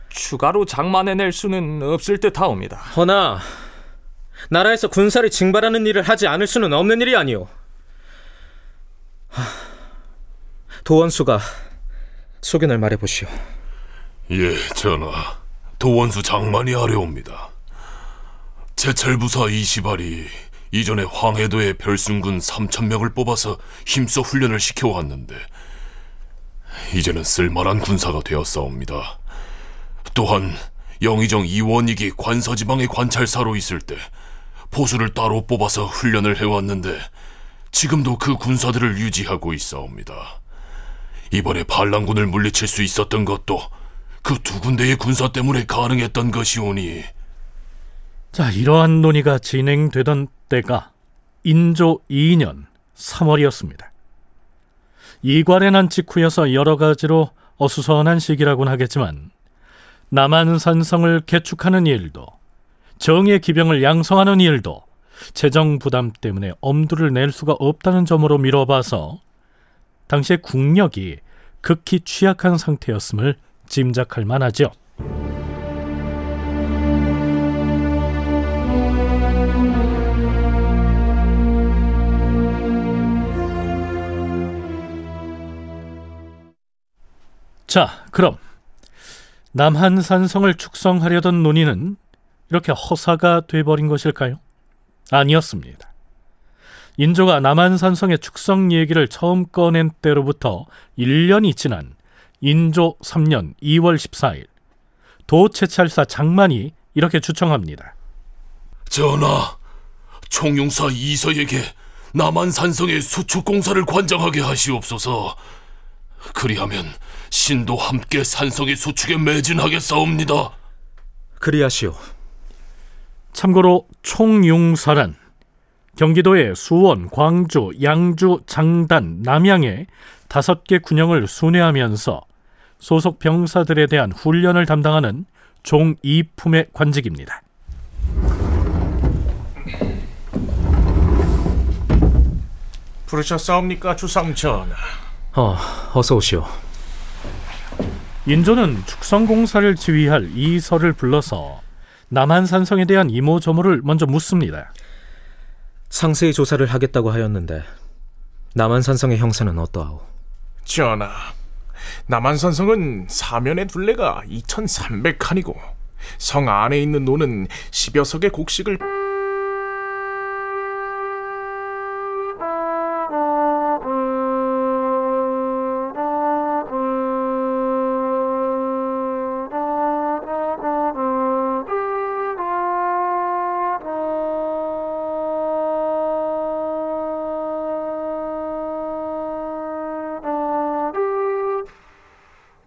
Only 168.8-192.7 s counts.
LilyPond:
\new Staff \with { instrumentName = "trombone" } { \time 4/4 \tempo 4 = 84 g'1~ | g'4 e'4 d'4 c'4~ | c'2 d'4 c'4~ | c'2. d'4 |
dis'8 d'8 c'4 g'4 f'4~ | f'4 dis'2.~ | dis'1~ | dis'2 d'4 g'4 | }